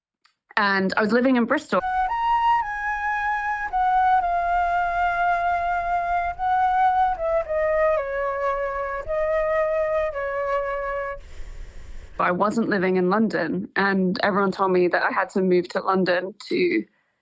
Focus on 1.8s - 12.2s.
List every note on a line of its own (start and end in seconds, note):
1.80 2.07 F#5
2.08 2.61 A#5
2.61 3.68 G#5
3.70 4.20 F#5
4.20 6.35 F5
6.35 7.15 F#5
7.17 7.43 E5
7.45 7.97 D#5
7.97 9.04 C#5
9.05 10.12 D#5
10.12 11.19 C#5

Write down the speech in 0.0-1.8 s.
and I was living in Bristol.